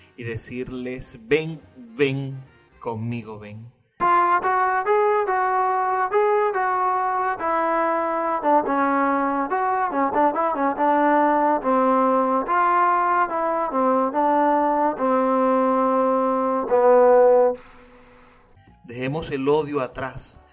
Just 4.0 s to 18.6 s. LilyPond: \new Staff \with { instrumentName = "trombone" } { \time 4/4 \tempo 4 = 142 f'4 fis'4 gis'4 fis'4~ | fis'4 gis'4 fis'2 | e'2~ e'8 d'8 cis'4~ | cis'4 fis'4 cis'8 d'8 e'8 cis'8 |
d'2 c'2 | f'2 e'4 c'4 | d'2 c'2~ | c'2 b2 | }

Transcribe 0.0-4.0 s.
y decirles, ven, ven conmigo, ven.